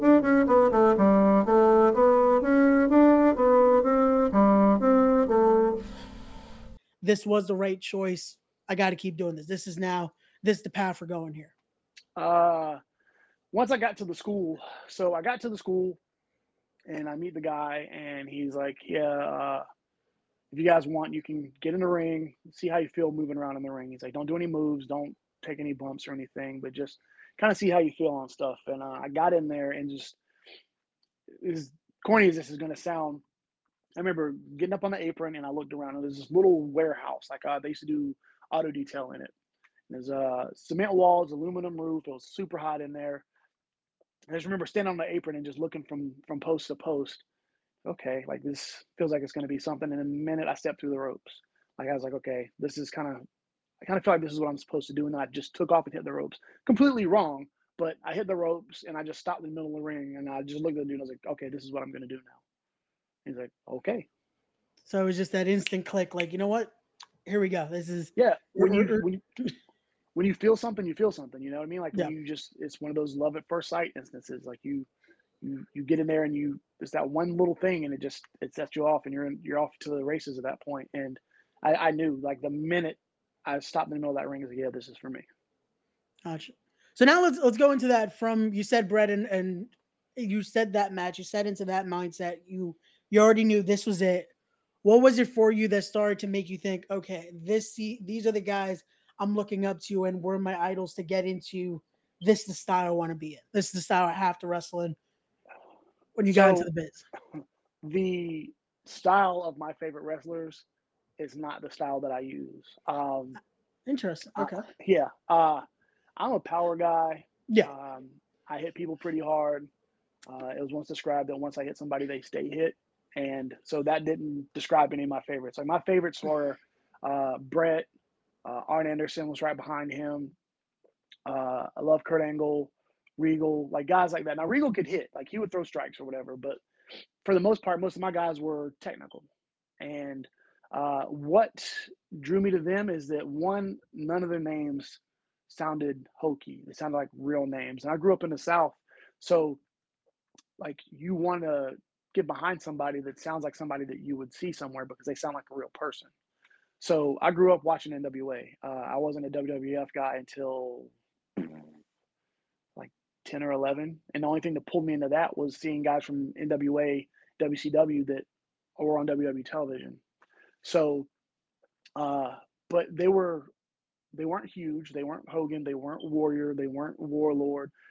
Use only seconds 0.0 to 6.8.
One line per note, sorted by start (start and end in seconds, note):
0.00 0.21 D4
0.21 0.45 C#4
0.46 0.70 B3
0.71 0.95 A3
0.97 1.45 G3
1.45 1.93 A3
1.93 2.41 B3
2.41 2.89 C#4
2.89 3.35 D4
3.35 3.82 B3
3.82 4.30 C4
4.32 4.79 G3
4.79 5.27 C4
5.27 5.75 A3